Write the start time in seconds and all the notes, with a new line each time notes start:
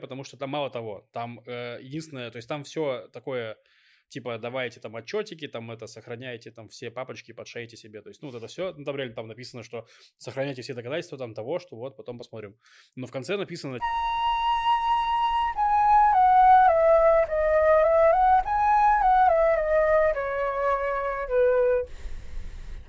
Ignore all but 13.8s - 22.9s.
13.80 A#5
15.55 G#5
16.13 F#5
16.67 E5
17.27 D#5
17.83 E5
18.12 F#5
18.45 G#5
19.02 F#5
19.28 E5
19.55 D#5
20.14 C#5
21.28 B4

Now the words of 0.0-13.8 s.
потому что там мало того, там э, единственное, то есть там все такое, типа, давайте там отчетики, там это, сохраняйте там все папочки, подшейте себе, то есть, ну, вот это все, ну, там реально там написано, что сохраняйте все доказательства там того, что вот, потом посмотрим. Но в конце написано,